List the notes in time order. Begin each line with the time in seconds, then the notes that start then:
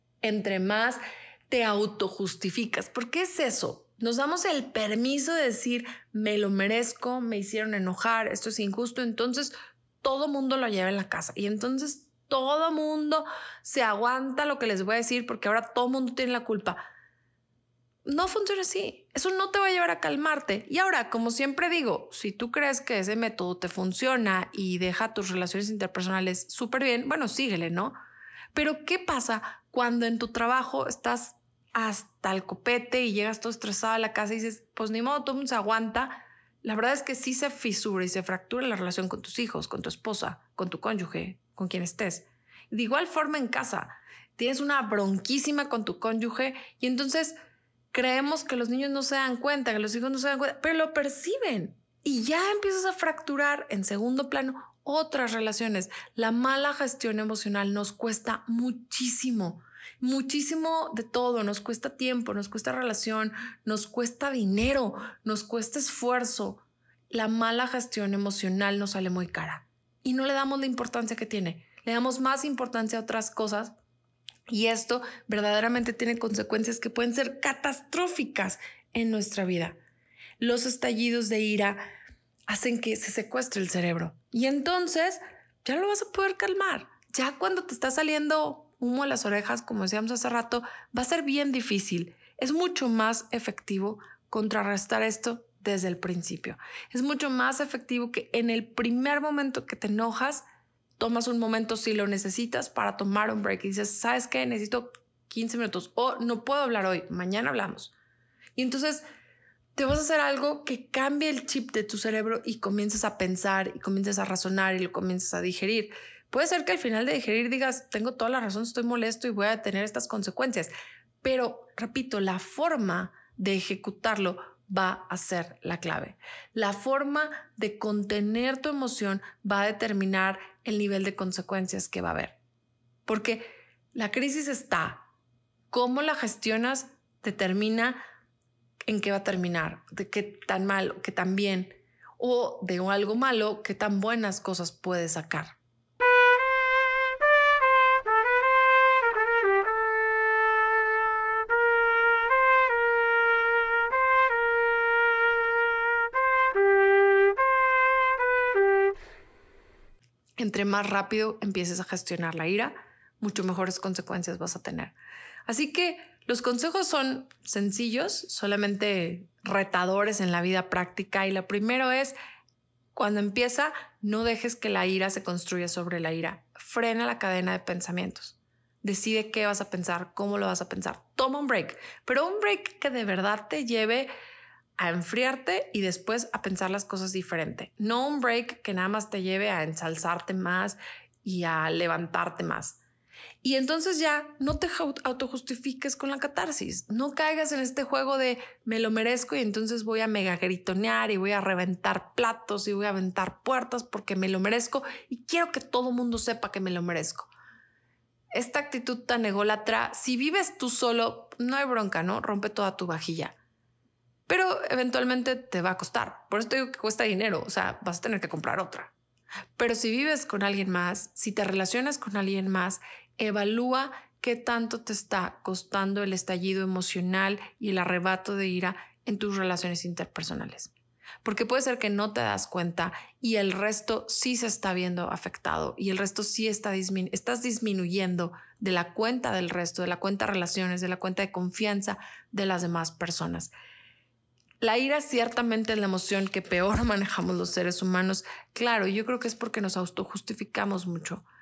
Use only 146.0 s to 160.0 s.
146.00 B4
146.38 C5
147.20 D5
147.61 C5
148.05 A4
148.24 B4
148.41 C5
149.02 A#4
149.15 A4
149.25 A#4
149.43 G4
149.65 A4
151.49 A#4
152.29 C5
152.69 A#4
153.91 C5
154.29 A#4
156.13 C5
156.54 G4
157.37 C5
158.18 B4
158.55 G4